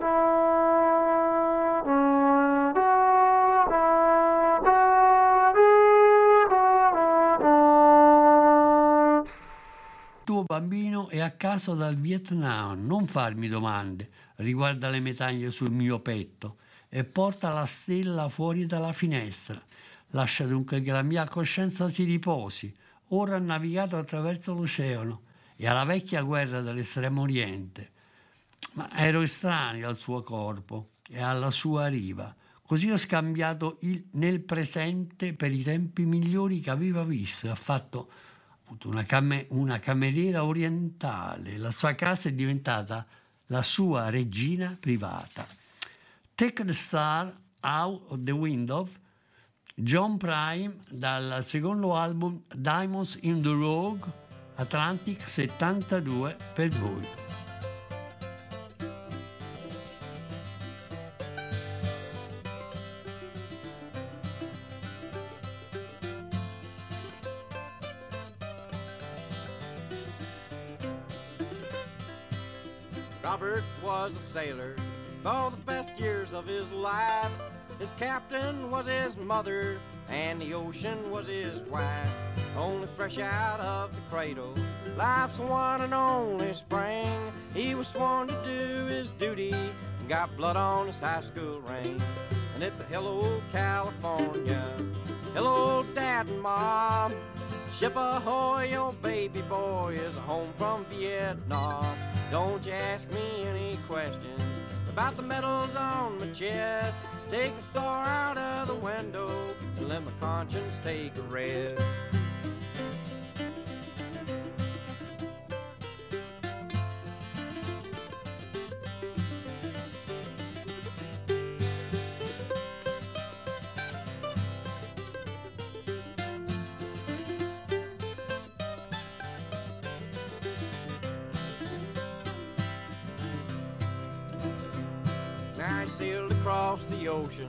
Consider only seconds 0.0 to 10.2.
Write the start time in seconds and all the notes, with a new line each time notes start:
0.00 E4
1.84 C#4
2.74 F#4
3.69 E4
4.65 F#4
5.54 G#4
6.49 F#4
6.93 E4
7.41 D4